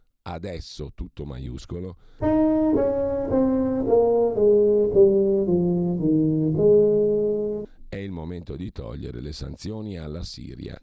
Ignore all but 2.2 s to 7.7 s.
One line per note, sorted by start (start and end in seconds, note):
2.21 2.75 D#4
2.75 3.29 C#4
3.31 3.85 C4
3.87 4.35 A#3
4.35 4.90 G#3
4.94 5.47 G3
5.47 5.99 F3
5.99 6.53 D#3
6.57 7.65 G#3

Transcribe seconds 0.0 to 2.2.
adesso tutto maiuscolo,